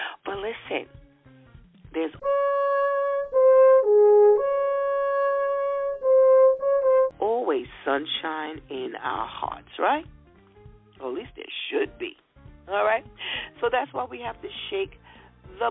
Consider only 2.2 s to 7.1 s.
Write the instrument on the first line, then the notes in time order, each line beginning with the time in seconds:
horn
2.21 C#5
3.32 C5
3.83 G#4
4.36 C#5
6.01 C5
6.59 C#5
6.82 C5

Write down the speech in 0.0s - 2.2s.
But listen, there's